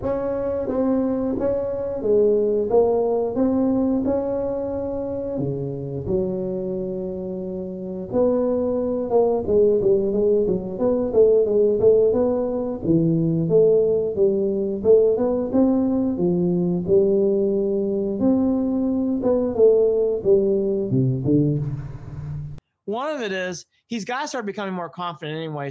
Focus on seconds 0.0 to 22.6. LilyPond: \new Staff \with { instrumentName = "tuba" } { \time 4/4 \tempo 4 = 89 cis'4 c'4 cis'4 gis4 | ais4 c'4 cis'2 | cis4 fis2. | b4. ais8 gis8 g8 gis8 fis8 |
b8 a8 gis8 a8 b4 e4 | a4 g4 a8 b8 c'4 | f4 g2 c'4~ | c'8 b8 a4 g4 c8 d8 | }